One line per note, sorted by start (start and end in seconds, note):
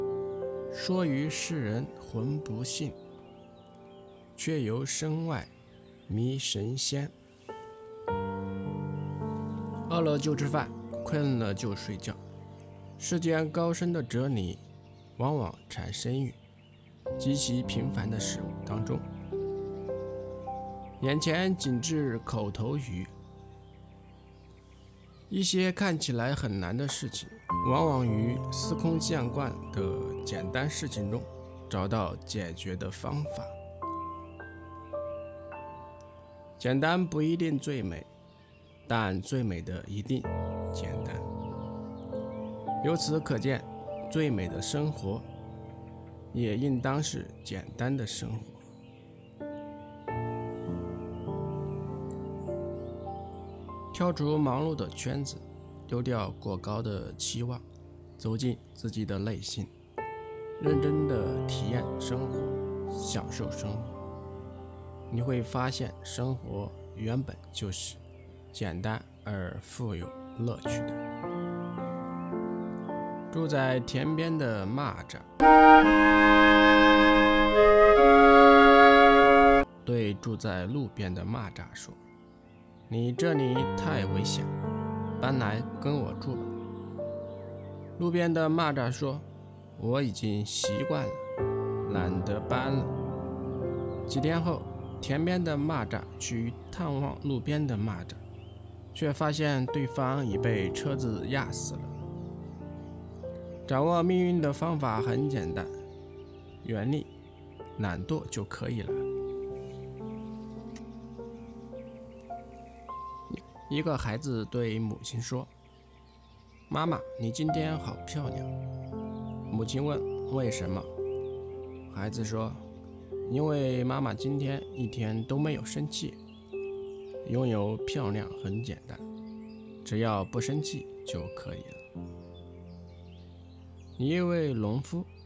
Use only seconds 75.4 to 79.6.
75.40 75.82 D#4
75.40 77.51 D#4
75.40 75.84 A#4
75.40 75.80 G5
75.80 77.93 G#3
75.80 77.95 C5
75.80 77.50 G#5
77.51 79.62 G#4
77.51 77.95 D#5
77.95 79.22 C#4
77.95 79.63 C#5
77.95 79.63 F5
79.22 79.63 C#3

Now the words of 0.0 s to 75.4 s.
说于世人浑不信，却由身外迷神仙。饿了就吃饭，困了就睡觉。世间高深的哲理，往往产生于极其平凡的事物当中。”眼前仅至口头语，一些看起来很难的事情，往往于司空见惯的简单事情中找到解决的方法。简单不一定最美，但最美的一定简单。由此可见，最美的生活也应当是简单的生活。跳出忙碌的圈子，丢掉过高的期望，走进自己的内心，认真的体验生活，享受生活。你会发现，生活原本就是简单而富有乐趣的。住在田边的蚂蚱